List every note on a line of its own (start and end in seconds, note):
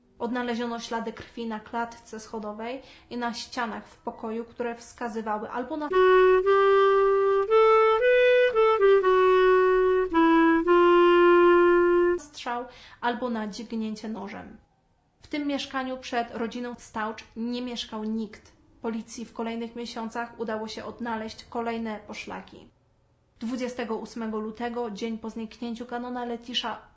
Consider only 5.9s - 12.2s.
5.90 6.42 F#4
6.42 7.47 G4
7.47 8.00 A4
8.00 8.52 B4
8.53 8.79 A4
8.79 9.01 G4
9.01 10.06 F#4
10.11 10.63 E4
10.63 12.18 F4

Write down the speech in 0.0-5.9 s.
Odnaleziono ślady krwi na klatce schodowej i na ścianach w pokoju, które wskazywały albo na